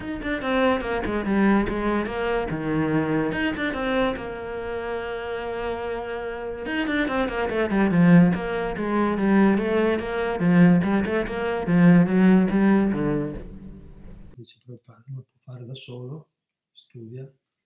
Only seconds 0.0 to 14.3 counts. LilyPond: \new Staff \with { instrumentName = "cello" } { \time 4/4 \tempo 4 = 144 dis'8 d'8 c'4 ais8 gis8 g4 | gis4 ais4 dis2 | dis'8 d'8 c'4 ais2~ | ais1 |
dis'8 d'8 c'8 ais8 a8 g8 f4 | ais4 gis4 g4 a4 | ais4 f4 g8 a8 ais4 | f4 fis4 g4 d4 | }